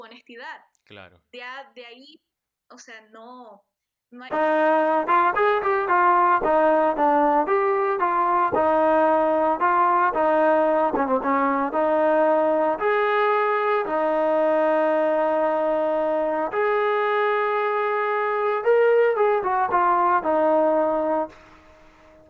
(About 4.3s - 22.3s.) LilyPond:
\new Staff \with { instrumentName = "trombone" } { \time 4/4 \tempo 4 = 113 dis'4. f'8 gis'8 g'8 f'4 | dis'4 d'4 g'4 f'4 | dis'2 f'4 dis'4~ | dis'8 cis'16 c'16 cis'4 dis'2 |
gis'2 dis'2~ | dis'2. gis'4~ | gis'2. ais'4 | gis'8 fis'8 f'4 dis'2 | }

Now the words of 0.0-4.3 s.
honestidad. claro. De, ahí, o sea, no,